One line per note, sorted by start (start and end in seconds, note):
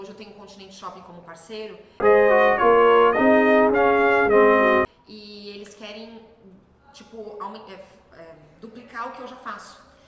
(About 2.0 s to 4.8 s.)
2.00 2.57 G#3
2.00 2.29 G#4
2.00 2.57 C5
2.00 2.57 D#5
2.30 2.58 F#4
2.57 3.18 A#3
2.57 3.15 F4
2.57 3.16 A#4
2.57 3.12 C#5
3.12 3.72 D#4
3.12 4.57 G#4
3.12 3.69 D#5
3.18 3.69 C4
3.69 4.26 C#4
3.69 4.30 C#4
3.69 4.29 F5
4.26 4.82 G#3
4.26 4.85 C4
4.26 4.85 D#5
4.59 4.85 F#4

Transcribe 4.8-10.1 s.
e eles querem tipo é, é, duplicar o que eu já faço.